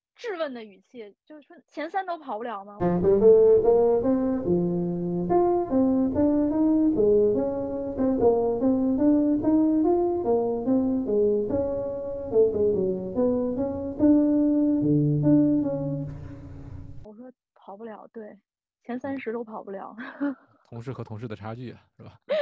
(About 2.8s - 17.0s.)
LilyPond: \new Staff \with { instrumentName = "tuba" } { \time 4/4 \tempo 4 = 145 f8 g8 a4 ais4 c'4 | f2 f'4 c'4 | d'4 dis'4 gis4 cis'4~ | cis'8 c'8 ais4 c'4 d'4 |
dis'4 f'4 ais4 c'4 | gis4 cis'2 a8 gis8 | fis4 b4 cis'4 d'4~ | d'4 d4 d'4 cis'4 | }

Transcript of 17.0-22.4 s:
我说跑不了，对，前三十都跑不了。同 事和同事的差距啊，是吧？